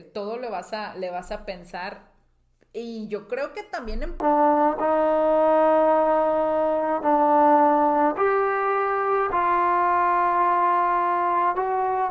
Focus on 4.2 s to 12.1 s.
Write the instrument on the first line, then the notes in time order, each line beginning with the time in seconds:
trombone
4.20 D4
4.79 D#4
7.01 D4
8.16 G4
9.31 F4
11.55 F#4